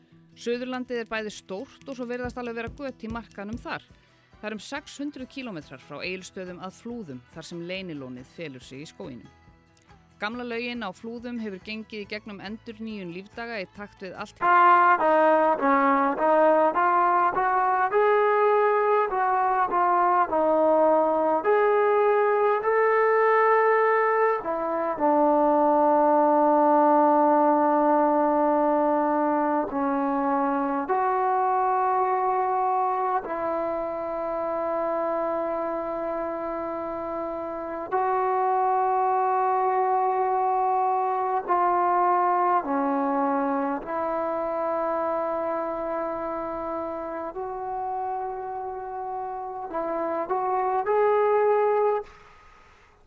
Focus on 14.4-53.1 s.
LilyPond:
\new Staff \with { instrumentName = "trombone" } { \time 4/4 \tempo 4 = 51 f'8 dis'8 cis'8 dis'8 f'8 fis'8 gis'4 | fis'8 f'8 dis'4 gis'4 a'4~ | a'8 e'8 d'2.~ | d'4 cis'4 fis'2 |
e'1 | fis'2. f'4 | cis'4 e'2. | fis'2 e'8 fis'8 gis'4 | }